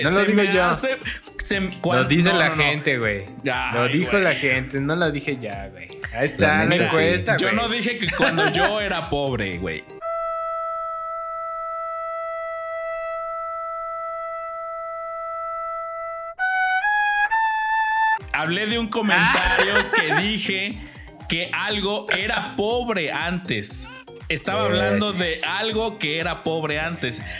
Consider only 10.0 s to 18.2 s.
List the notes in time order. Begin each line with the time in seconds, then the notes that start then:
10.00 E5
16.38 F#5
16.81 G#5
17.30 A5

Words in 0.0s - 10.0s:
no lo digo yo. hace- se- Lo dice no, la no, gente, güey. Lo dijo güey. la gente, no lo dije ya, güey. Ahí está la encuesta, Yo güey. no dije que cuando yo era pobre, güey.